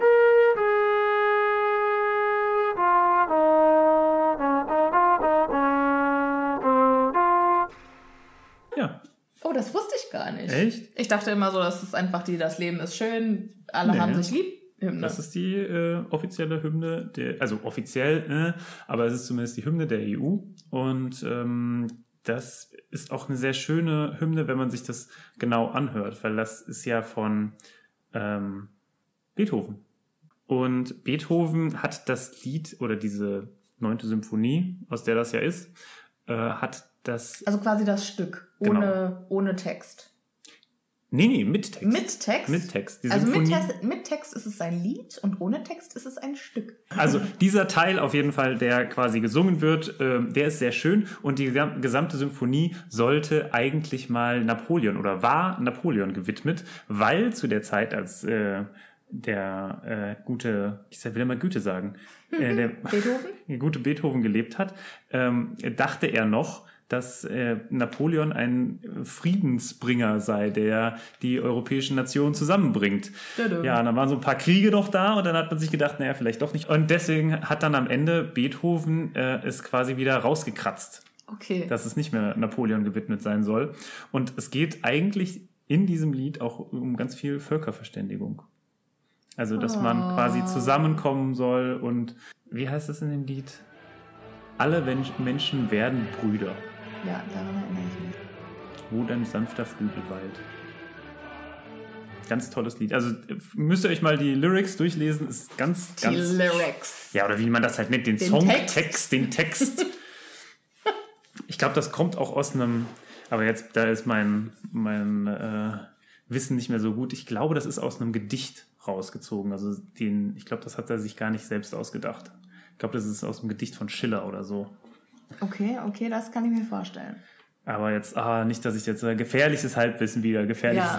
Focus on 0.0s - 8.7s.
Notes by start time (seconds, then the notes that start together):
0.00 A#4
0.56 G#4
2.76 F4
3.28 D#4
4.38 C#4
4.68 D#4
4.92 F4
5.21 D#4
5.51 C#4
6.62 C4
7.13 F4